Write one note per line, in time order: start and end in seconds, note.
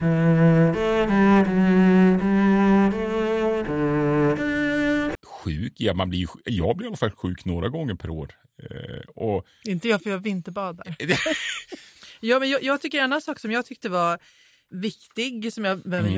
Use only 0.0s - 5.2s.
0.00 0.74 E3
0.74 1.08 A3
1.08 1.45 G3
1.46 2.19 F#3
2.20 2.91 G3
2.91 3.64 A3
3.67 4.37 D3
4.37 5.10 D4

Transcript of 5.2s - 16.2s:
sjuk. Ja, man blir, jag blir i alla fall sjuk några gånger per år. Eh, och... Inte jag, för jag vinterbadar. ja, men jag, jag tycker en annan sak som jag tyckte var viktig, som jag behöver mm.